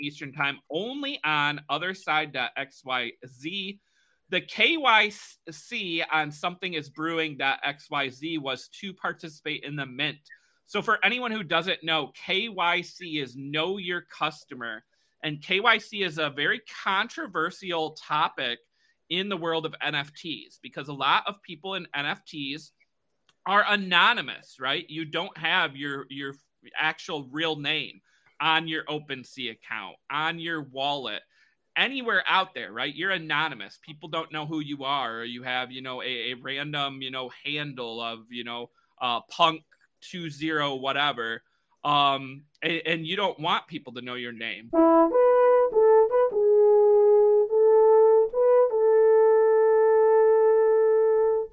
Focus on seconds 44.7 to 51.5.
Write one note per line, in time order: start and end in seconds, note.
44.73 45.11 E4
45.11 45.71 B4
45.72 46.09 A4
46.09 46.29 B4
46.32 47.49 G#4
47.49 48.29 A4
48.33 48.69 B4
48.69 51.49 A4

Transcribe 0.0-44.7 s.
Eastern Time, only on otherside.xyz. The KYC on something is brewing.xyz was to participate in the mint. So for anyone who doesn't know, KYC is know your customer. And KYC is a very controversial topic in the world of NFTs because a lot of people in NFTs are anonymous, right? You don't have your your actual real name on your OpenSea account, on your wallet, anywhere out there, right? You're anonymous. People don't know who you are, or you have, you know, a, a random, you know, handle of, you know, uh, punk two zero whatever. Um, and, and, you don't want people to know your name.